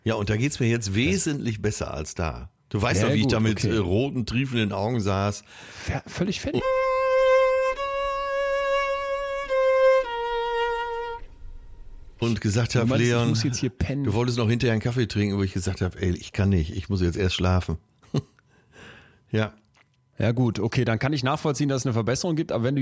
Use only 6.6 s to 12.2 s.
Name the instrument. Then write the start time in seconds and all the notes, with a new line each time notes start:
violin
6.60 C5
7.75 C#5
9.48 C5
10.04 A#4